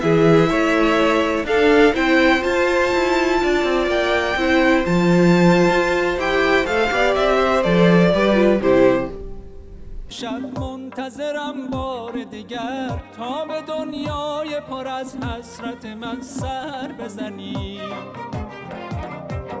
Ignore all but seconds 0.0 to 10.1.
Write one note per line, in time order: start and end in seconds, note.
0.00 0.51 E3
0.00 1.46 E4
0.00 0.49 G#4
0.00 1.45 E5
0.49 1.44 A3
0.49 1.46 C#5
1.44 1.92 D4
1.44 1.94 D4
1.44 1.93 A4
1.44 1.95 F5
1.93 2.42 C4
1.93 2.40 E4
1.93 3.39 C5
1.93 2.43 G5
2.40 4.33 F4
2.40 2.93 F4
2.40 3.88 A5
2.93 3.42 E4
3.42 3.63 D4
3.42 4.39 D5
3.63 3.86 C4
3.86 4.35 A#3
3.86 4.85 G5
4.35 4.83 C4
4.35 4.84 E4
4.35 6.94 C5
4.84 5.69 F3
4.84 6.17 F4
4.84 6.18 A5
5.69 6.17 F4
6.17 6.66 E4
6.17 6.65 G4
6.17 6.66 G5
6.65 6.90 A3
6.65 6.89 A4
6.65 7.14 F5
6.90 7.15 B3
6.90 7.62 G4
6.90 7.36 D5
7.14 7.65 C4
7.14 7.62 E5
7.36 8.09 C5
7.62 8.13 F3
7.62 8.12 A4
7.62 8.59 D5
8.13 8.60 G3
8.13 8.34 G4
8.13 8.61 B4
8.34 8.58 F4
8.60 9.08 C3
8.60 9.10 E4
8.60 9.09 G4
8.60 9.10 C5